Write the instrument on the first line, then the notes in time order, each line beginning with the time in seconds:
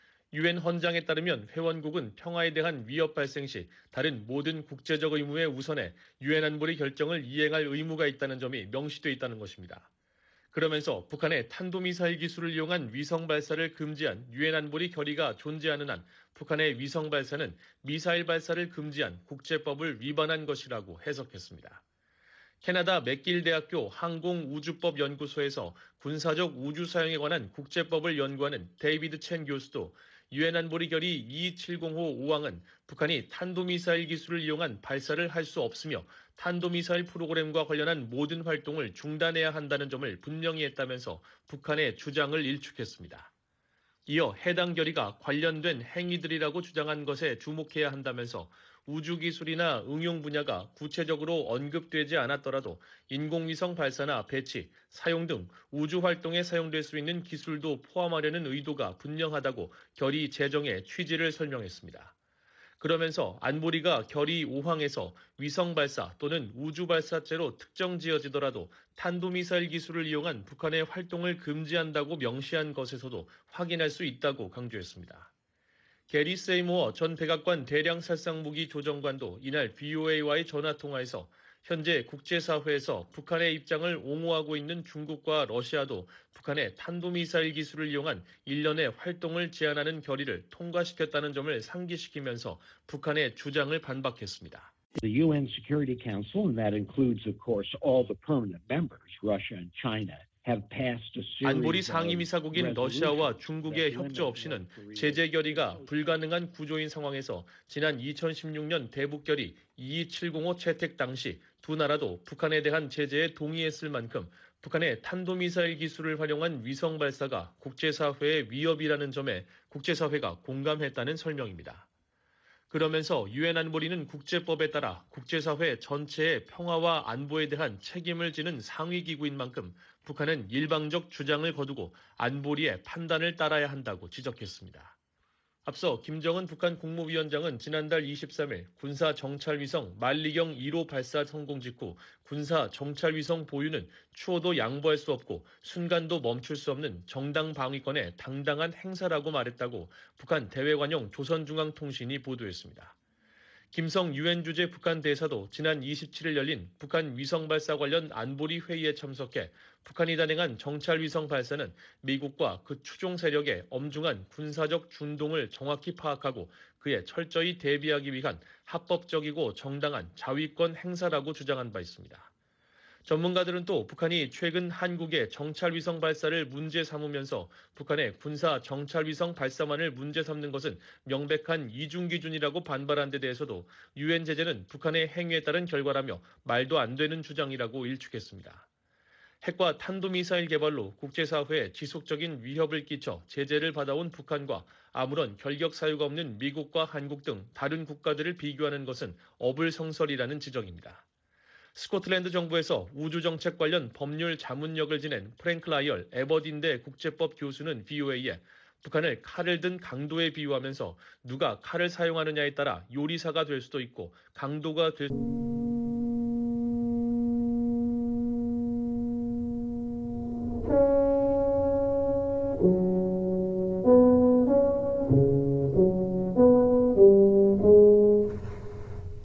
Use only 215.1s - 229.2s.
tuba
215.10 A#3
220.69 C#4
222.62 F#3
223.84 B3
224.46 C#4
225.10 C#3
225.74 F#3
226.36 B3
226.96 G3
227.62 G#3